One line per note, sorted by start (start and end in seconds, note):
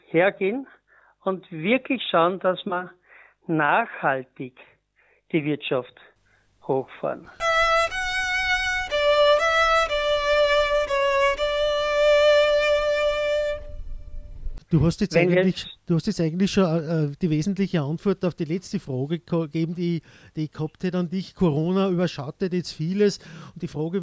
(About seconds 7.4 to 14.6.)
7.40 7.89 E5
7.90 8.89 F#5
8.90 9.39 D5
9.39 9.88 E5
9.88 10.87 D5
10.87 11.36 C#5
11.37 13.58 D5